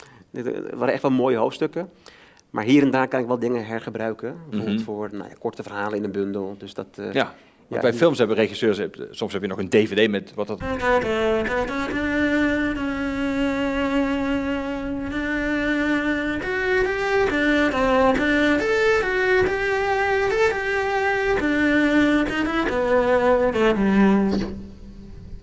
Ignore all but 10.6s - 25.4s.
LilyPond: \new Staff \with { instrumentName = "cello" } { \time 4/4 \tempo 4 = 139 c'8 b8 a4 b8 cis'8 d'4~ | d'4 cis'2.~ | cis'2~ cis'8 d'4.~ | d'4. fis'4 g'4 d'8~ |
d'8 c'4 d'4 a'4 fis'8~ | fis'8 g'2 a'8 g'4~ | g'4 d'2 dis'8 e'8 | b2 a8 g4. | }